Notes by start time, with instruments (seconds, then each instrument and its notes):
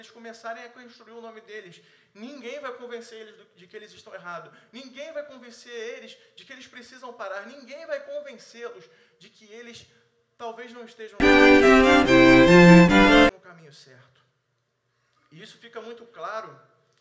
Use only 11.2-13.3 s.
11.20 cello B3, viola D4, violin G4 G5
11.62 viola C4, cello C4, violin E5
11.83 viola D4, violin F5
12.04 cello C3, viola E4, violin C5 G5
12.46 cello F3, viola F4, violin A5
12.66 viola E4
12.88 cello G3, viola D4, violin B4 F5
13.07 cello A3, violin C5